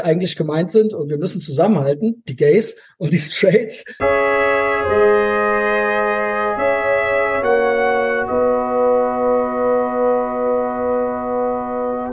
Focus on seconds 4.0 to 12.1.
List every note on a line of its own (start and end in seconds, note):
4.00 4.84 C#4
4.00 7.41 G#4
4.00 4.84 C#5
4.00 4.85 E5
4.84 6.56 G#3
4.84 6.55 C5
4.84 6.57 D#5
6.56 7.41 C#4
6.56 8.27 C#5
6.56 7.43 E5
7.41 8.27 A#3
7.41 12.12 F#4
7.41 8.26 F#5
8.26 12.12 B3
8.26 12.12 B4
8.26 12.12 D#5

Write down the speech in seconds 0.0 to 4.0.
eigentlich gemeint sind und wir müssen zusammenhalten, die Gays und die Straights,